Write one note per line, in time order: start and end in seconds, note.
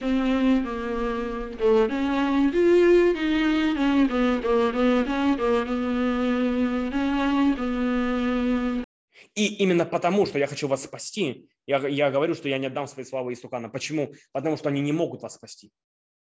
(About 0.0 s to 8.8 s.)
0.01 0.64 C4
0.64 1.58 A#3
1.59 1.89 A3
1.89 2.52 C#4
2.53 3.14 F4
3.14 3.76 D#4
3.76 4.07 C#4
4.09 4.41 B3
4.43 4.73 A#3
4.73 5.05 B3
5.06 5.37 C#4
5.38 5.66 A#3
5.66 6.91 B3
6.91 7.54 C#4
7.57 8.83 B3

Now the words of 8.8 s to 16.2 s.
И именно потому, что я хочу вас спасти, я, я говорю, что я не отдам своей славы истукана. Почему? Потому что они не могут вас спасти.